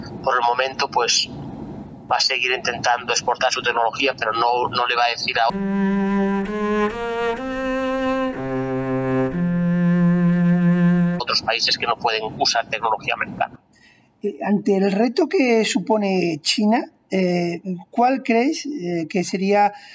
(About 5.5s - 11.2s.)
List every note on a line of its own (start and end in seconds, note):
5.50 6.45 G3
6.46 6.90 G#3
6.90 7.37 A#3
7.37 8.32 C4
8.36 9.31 C3
9.32 11.20 F3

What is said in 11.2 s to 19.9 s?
otros países que no pueden usar tecnología americana. Eh, ante el reto que supone China, eh, ¿cuál crees eh, que sería